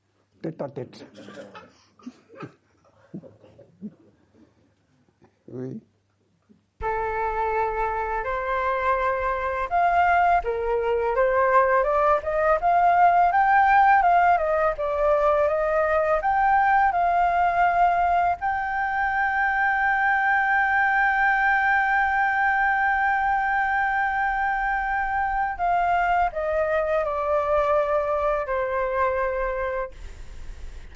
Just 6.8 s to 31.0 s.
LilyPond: \new Staff \with { instrumentName = "flute" } { \time 4/4 \tempo 4 = 83 a'2 c''2 | f''4 ais'4 c''4 d''8 dis''8 | f''4 g''4 f''8 dis''8 d''4 | dis''4 g''4 f''2 |
g''1~ | g''1~ | g''2 f''4 dis''4 | d''2 c''2 | }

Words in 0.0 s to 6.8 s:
tête à tête. oui.